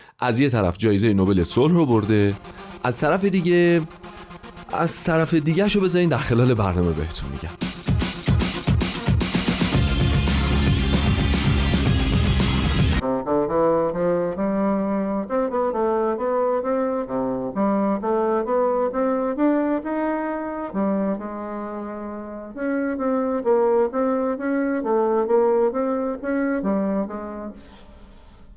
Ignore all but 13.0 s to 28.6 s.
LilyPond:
\new Staff \with { instrumentName = "bassoon" } { \time 4/4 \tempo 4 = 132 c8 d8 e4 f4 g4~ | g4 c'8 b8 a4 b4 | c'4 c4 g4 a4 | b4 c'4 d'4 dis'4~ |
dis'4 g4 gis2~ | gis4 cis'4 c'4 ais4 | c'4 cis'4 a4 ais4 | c'4 cis'4 g4 gis4 | }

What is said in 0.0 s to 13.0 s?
از یه طرف جایزه نوبل صلح رو برده از طرف دیگه از طرف دیگه شو بذارین در خلال برنامه بهتون میگم